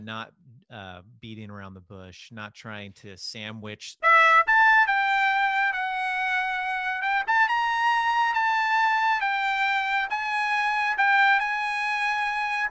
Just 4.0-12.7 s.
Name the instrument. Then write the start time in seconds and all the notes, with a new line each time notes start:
trumpet
4.02 E5
4.46 A5
4.87 G5
5.73 F#5
7.02 G5
7.27 A5
7.48 A#5
8.34 A5
9.21 G5
10.09 G#5
10.97 G5
11.39 G#5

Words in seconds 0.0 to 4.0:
not uh, beating around the bush, not trying to sandwich